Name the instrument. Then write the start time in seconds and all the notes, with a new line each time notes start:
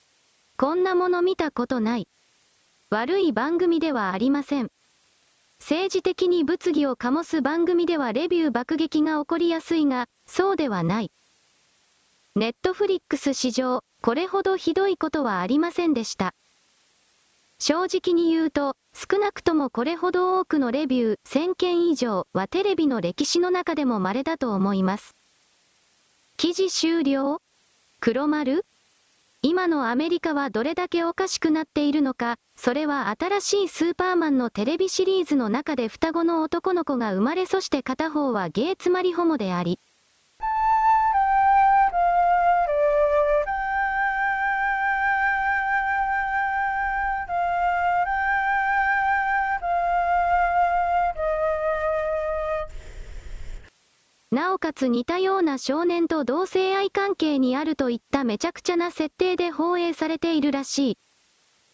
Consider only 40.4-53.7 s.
flute
40.40 A5
41.13 G5
41.91 F5
42.67 D5
43.45 G5
47.27 F5
48.05 G5
49.61 F5
51.15 D#5